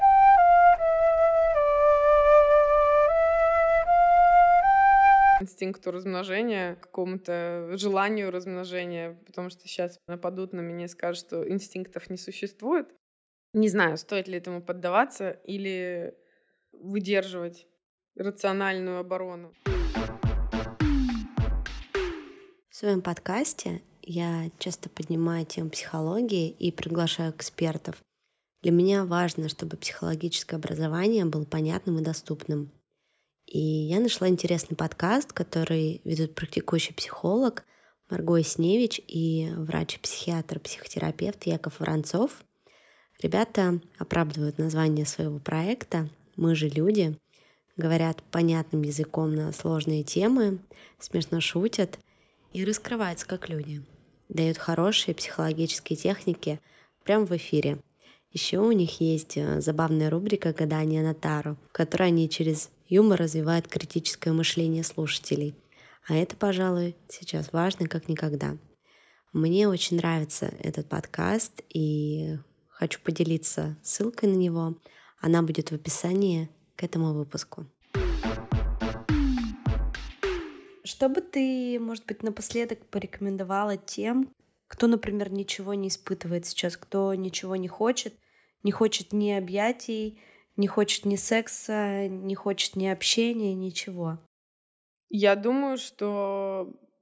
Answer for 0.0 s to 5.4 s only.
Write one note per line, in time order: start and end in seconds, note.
0.00 0.37 G5
0.37 0.75 F5
0.77 1.54 E5
1.54 3.07 D5
3.07 3.84 E5
3.85 4.62 F5
4.62 5.38 G5